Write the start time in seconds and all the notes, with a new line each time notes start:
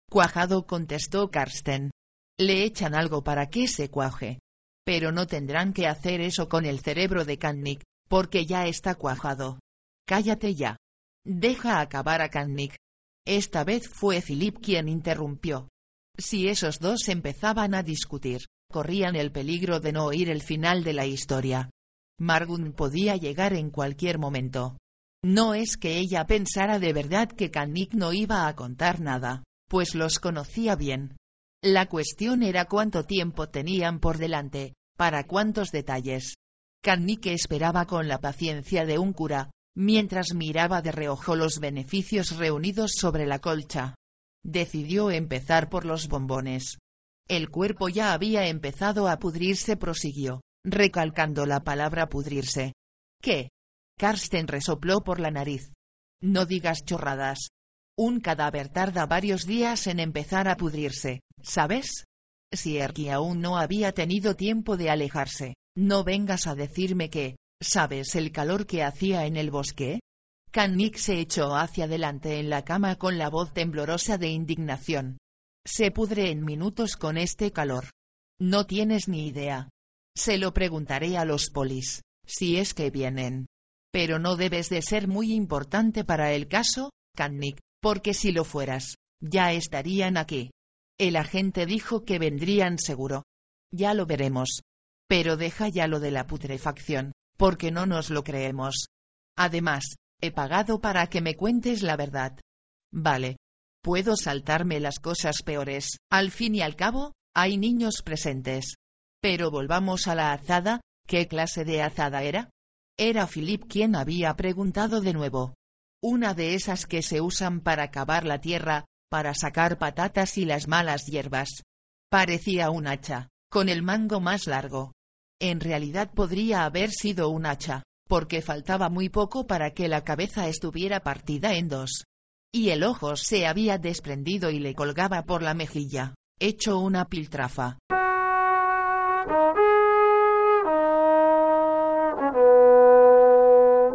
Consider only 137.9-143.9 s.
137.90 F#4
139.28 D#4
139.55 G#4
140.64 D#4
142.19 C#4
142.32 B3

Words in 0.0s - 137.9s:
Cuajado contestó Karsten. Le echan algo para que se cuaje. Pero no tendrán que hacer eso con el cerebro de Kannik, porque ya está cuajado. Cállate ya. Deja acabar a Kannik. Esta vez fue Philip quien interrumpió. Si esos dos empezaban a discutir, corrían el peligro de no oír el final de la historia. Margun podía llegar en cualquier momento. No es que ella pensara de verdad que Kannik no iba a contar nada, pues los conocía bien. La cuestión era cuánto tiempo tenían por delante, para cuántos detalles. Kannik esperaba con la paciencia de un cura, mientras miraba de reojo los beneficios reunidos sobre la colcha. Decidió empezar por los bombones. El cuerpo ya había empezado a pudrirse, prosiguió, recalcando la palabra pudrirse. ¿Qué? Karsten resopló por la nariz. No digas chorradas. Un cadáver tarda varios días en empezar a pudrirse, ¿sabes? Si Erki aún no había tenido tiempo de alejarse, no vengas a decirme que, ¿sabes el calor que hacía en el bosque? Kannik se echó hacia adelante en la cama con la voz temblorosa de indignación. Se pudre en minutos con este calor. No tienes ni idea. Se lo preguntaré a los polis, si es que vienen. Pero no debes de ser muy importante para el caso, Kannik, porque si lo fueras, ya estarían aquí. El agente dijo que vendrían seguro. Ya lo veremos. Pero deja ya lo de la putrefacción, porque no nos lo creemos. Además, he pagado para que me cuentes la verdad. Vale, Puedo saltarme las cosas peores, al fin y al cabo, hay niños presentes. Pero volvamos a la azada, ¿qué clase de azada era? Era Philip quien había preguntado de nuevo. Una de esas que se usan para cavar la tierra, para sacar patatas y las malas hierbas. Parecía un hacha, con el mango más largo. En realidad podría haber sido un hacha, porque faltaba muy poco para que la cabeza estuviera partida en dos y el ojo se había desprendido y le colgaba por la mejilla, hecho una piltrafa,